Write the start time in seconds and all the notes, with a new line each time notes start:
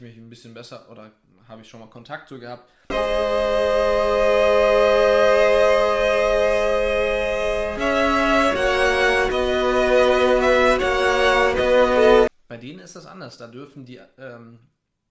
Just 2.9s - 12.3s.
2.90 G#3 G#4 C5 D#5
7.77 C#4 C#5 E5
8.54 A#3 F#4 F#5
9.30 B3 B4 D#5
10.40 E5
10.78 A#3 C#5 F#5
11.53 B3 B4 D#5
11.95 A4